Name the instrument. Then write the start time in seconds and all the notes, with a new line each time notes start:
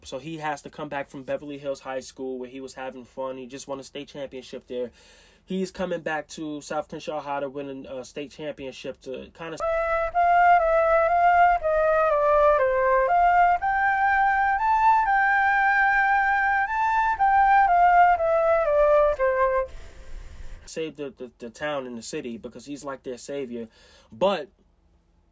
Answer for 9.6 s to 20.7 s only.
flute
9.60 E5
10.13 F5
10.59 E5
11.08 F5
11.61 D#5
12.10 D5
12.58 C5
13.08 F5
13.60 G5
14.58 A5
15.05 G5
16.66 A5
17.18 G5
17.67 F5
18.17 E5
18.65 D5
19.18 C5